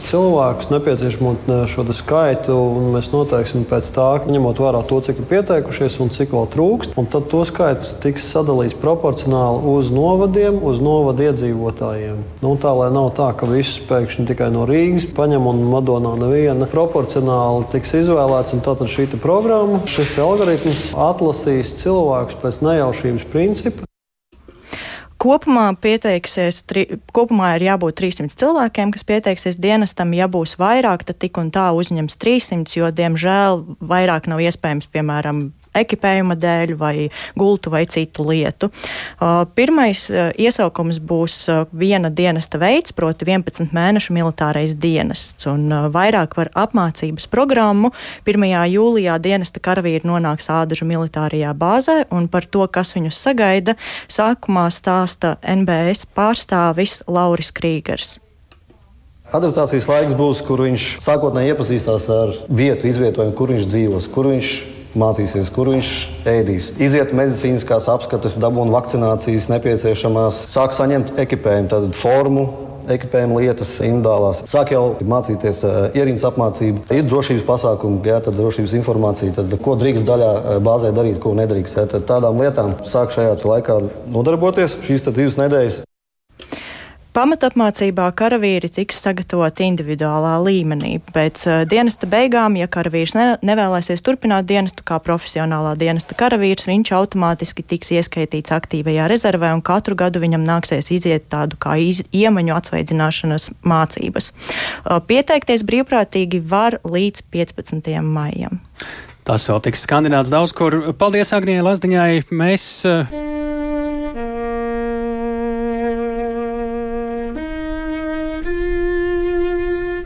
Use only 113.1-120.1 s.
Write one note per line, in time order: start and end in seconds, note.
113.10 114.14 D4
114.14 117.35 A#3
117.35 118.42 D#4
118.44 120.04 F4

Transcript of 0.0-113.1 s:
cilvēkus, nepieciešamo šo skaitu, un mēs noteiksim pēc tā, ņemot vērā to, cik ir pieteikušies un cik vēl trūkst. Tad to skaits tiks sadalīts proporcionāli uz novadiem, uz novadu iedzīvotājiem. Nu, tā lai nav tā, ka visus pēkšņi tikai no Rīgas paņem un Madonā neviena proporcionāli tiks izvēlēts. Tātad šī programma, šis algoritms atlasīs cilvēkus pēc nejaušības principa. Kopumā, tri, kopumā ir jābūt 300 cilvēkiem, kas pieteiksies dienestam. Ja būs vairāk, tad tik un tā uzņems 300, jo, diemžēl, vairāk nav iespējams, piemēram, ekipējuma dēļ vai gultu vai citu lietu. Uh, pirmais uh, iesaukums būs uh, viena dienesta veids, proti 11 mēnešu militārais dienests, un vairāk par apmācības programmu 1. jūlijā dienesta karavīri nonāks Ādažu militārajā bāzē, un par to, kas viņus sagaida, sākumā stāsta NBS pārstāvis Lauris Krīgers. Adaptācijas laiks būs, kur viņš sākotnēji iepazīstās ar vietu, izvietojumu, kur viņš dzīvos, kur viņš mācīsies, kur viņš ēdīs. Iziet medicīniskās apskates, dabūna vakcinācijas nepieciešamās, sāk saņemt ekipējumu, tādu formu. Ekipējuma lietas, individuālās. Sāk jau mācīties uh, ierīnas apmācību. Ir drošības pasākumi, jā, tad drošības informācija, tad, ko drīkst daļā uh, bāzē darīt, ko nedrīkst. Jā, tādām lietām sāk šajā laikā nodarboties šīs divas nedēļas. Pamatapmācībā karavīri tiks sagatavoti individuālā līmenī. Pēc uh, dienesta beigām, ja karavīrs ne, nevēlēsies turpināt dienestu kā profesionālā dienesta karavīrs, viņš automātiski tiks ieskaitīts aktīvajā rezervē un katru gadu viņam nāksies iziet tādu kā iz, iemaņu atsvaidzināšanas mācības. Uh, pieteikties brīvprātīgi var līdz 15. maijam. Tas vēl tiks skandināts daudz kur. Paldies Agnijai Lazdiņai. Mēs eh,